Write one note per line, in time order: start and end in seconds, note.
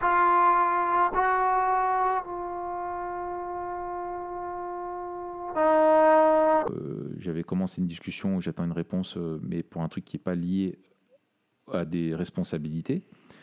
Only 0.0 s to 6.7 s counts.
0.01 1.12 F4
1.14 2.24 F#4
2.24 5.55 F4
5.55 6.66 D#4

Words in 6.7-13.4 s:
j'avais commencé une discussion où j'attends une réponse, mais pour un truc qui n'est pas lié à des responsabilités.